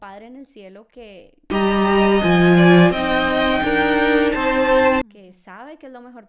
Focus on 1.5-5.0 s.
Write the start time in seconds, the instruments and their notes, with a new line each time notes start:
1.50 cello G3, viola G4, violin D#5 A#5
2.22 cello F3, viola F4, violin G#5
2.56 violin D5
2.90 cello C4, viola D#4, violin D#5 G5
3.62 cello D4, violin A#4
4.31 cello C4, violin C5 A5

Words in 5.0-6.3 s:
que sabe qué es lo mejor